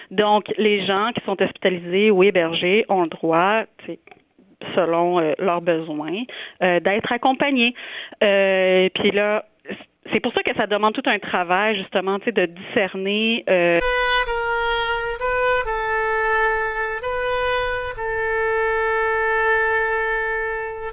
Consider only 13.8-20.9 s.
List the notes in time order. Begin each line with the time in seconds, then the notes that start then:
13.80 B4
14.26 A#4
15.19 B4
15.65 A4
17.02 B4
17.96 A4